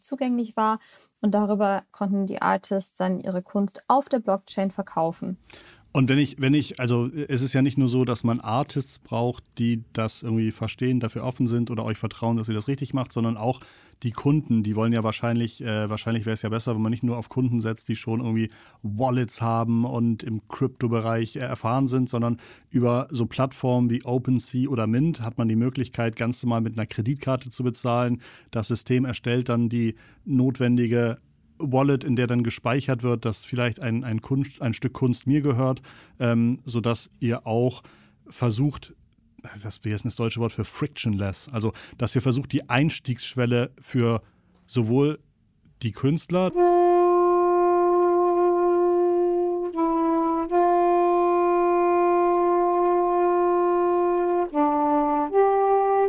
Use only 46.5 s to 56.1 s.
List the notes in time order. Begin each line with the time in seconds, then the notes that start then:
46.50 F4
49.70 E4
50.46 F4
54.49 D4
55.29 G4